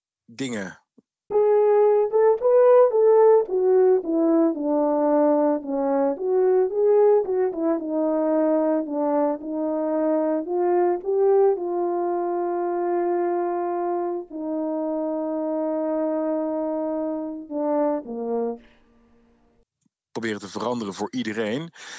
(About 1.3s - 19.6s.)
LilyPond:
\new Staff \with { instrumentName = "horn" } { \time 4/4 \tempo 4 = 111 gis'4. a'8 b'4 a'4 | fis'4 e'4 d'2 | cis'4 fis'4 gis'4 fis'8 e'8 | dis'2 d'4 dis'4~ |
dis'4 f'4 g'4 f'4~ | f'1 | dis'1~ | dis'2 d'4 ais4 | }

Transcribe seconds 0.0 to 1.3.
dingen